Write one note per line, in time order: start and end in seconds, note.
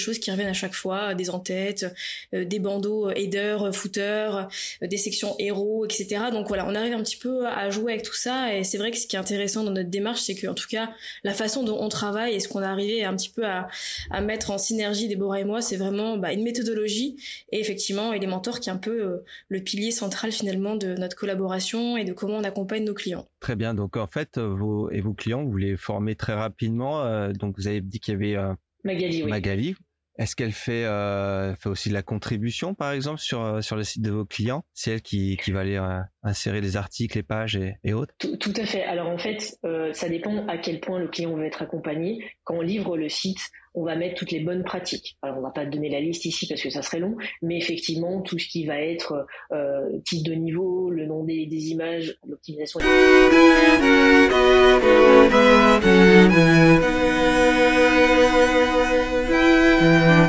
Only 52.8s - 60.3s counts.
52.80 53.30 D#4
52.80 53.30 F#4
52.80 53.79 B4
52.80 53.30 F#5
53.30 53.54 E4
53.30 53.80 E4
53.30 53.81 G#5
53.54 53.78 D#4
53.78 54.28 C#4
53.78 54.30 F#4
53.78 54.29 A#4
53.78 54.29 F#5
54.29 54.80 B3
54.29 54.80 F#4
54.29 54.81 B4
54.29 54.79 D#5
54.80 55.30 A3
54.80 55.04 D#4
54.80 55.29 F#4
54.80 55.30 B4
55.04 55.28 C#4
55.28 55.81 G#3
55.28 55.78 B3
55.28 55.79 B4
55.28 55.80 E5
55.81 56.33 F#3
55.81 56.07 C#4
55.81 56.29 A4
55.81 56.29 F#5
56.08 56.33 D#4
56.29 56.81 E3
56.29 56.81 E4
56.29 60.29 B4
56.29 56.79 G#5
56.81 59.31 B3
56.81 59.27 D#4
56.81 59.31 F#5
59.27 60.02 E4
59.27 59.80 E4
59.27 60.29 G5
59.80 60.29 E3
60.07 60.29 D4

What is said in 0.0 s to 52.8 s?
choses qui reviennent à chaque fois, des en-têtes, des bandeaux header, footer, des sections héros, etc. Donc voilà, on arrive un petit peu à jouer avec tout ça. Et c'est vrai que ce qui est intéressant dans notre démarche, c'est que en tout cas, la façon dont on travaille et ce qu'on a arrivé un petit peu à, à mettre en synergie Déborah et moi, c'est vraiment bah, une méthodologie et effectivement Elementor qui est un peu euh, le pilier central finalement de notre collaboration et de comment on accompagne nos clients. Très bien. Donc en fait, vos et vos clients, vous les formez très rapidement. Euh, donc vous avez dit qu'il y avait euh, Magali, oui. Magali. Est-ce qu'elle fait, euh, fait aussi de la contribution, par exemple, sur euh, sur le site de vos clients? C'est elle qui, qui va aller euh, insérer les articles, les pages et, autres? Tout, tout, à fait. Alors en fait, ça dépend à quel point le client veut être accompagné. Quand on livre le site, on va mettre toutes les bonnes pratiques. Alors on va pas donner la liste ici parce que ça serait long, mais effectivement tout ce qui va être euh, titre de niveau, le nom des, des images, l'optimisation